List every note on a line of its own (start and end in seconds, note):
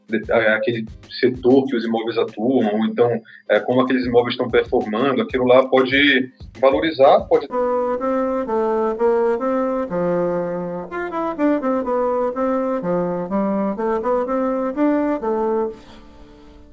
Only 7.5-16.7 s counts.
7.50 7.98 B3
7.99 8.46 C4
8.46 8.94 A3
8.98 9.38 A#3
9.38 9.87 C4
9.89 10.86 F3
10.90 11.10 F4
11.10 11.35 E4
11.37 11.61 D4
11.61 11.84 C4
11.84 12.32 B3
12.34 12.81 C4
12.81 13.29 F3
13.29 13.76 G3
13.76 14.00 A3
14.02 14.25 B3
14.25 14.74 C4
14.74 15.20 D4
15.20 15.69 A3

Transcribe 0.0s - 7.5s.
é, aquele setor que os imóveis atuam, ou então é, como aqueles imóveis estão performando, aquilo lá pode valorizar, pode